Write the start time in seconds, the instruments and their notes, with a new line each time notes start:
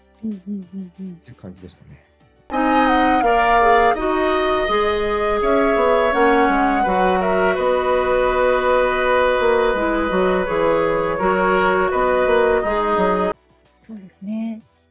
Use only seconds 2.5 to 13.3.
2.50 bassoon C4, clarinet D#4, oboe D#5, flute G#5
2.87 flute F#5
3.22 bassoon A#3, clarinet A#4, oboe D5, flute F5
3.61 clarinet G#4
3.94 bassoon D#4, clarinet F#4, flute D#5, oboe D#5
4.67 bassoon G#3, clarinet G#4
5.41 bassoon C#4, oboe C#5, flute E5
5.75 bassoon B3
6.11 bassoon A#3, clarinet C#4, flute F#5
6.48 bassoon G#3
6.83 bassoon F#3, clarinet F#4, oboe B4
7.20 oboe A#4, flute E5
7.55 bassoon B3, oboe B4, flute D#5
9.39 bassoon A#3
9.74 bassoon G#3, clarinet E4
10.09 bassoon F#3, clarinet F#4
10.45 bassoon E3, clarinet G#4, flute C#5
11.18 bassoon F#3, clarinet F#4, oboe A#4
11.90 bassoon B3, oboe B4, flute D#5
12.26 bassoon A#3
12.61 bassoon G#3, oboe D#4, clarinet G#4
12.97 bassoon F#3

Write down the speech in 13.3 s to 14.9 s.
そうですね。